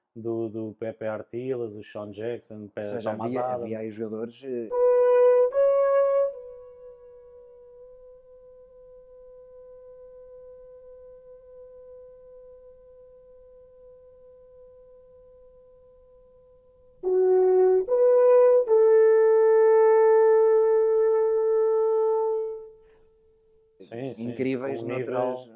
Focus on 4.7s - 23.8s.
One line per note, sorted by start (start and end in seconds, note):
4.70 5.51 B4
5.51 6.33 C#5
6.33 17.01 B4
17.03 17.85 F#4
17.87 18.67 B4
18.67 22.78 A4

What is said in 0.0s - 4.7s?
do, do Pepe Artilas, o Sean Jackson, o Pepe seja, havia, havia aí jogadores eh,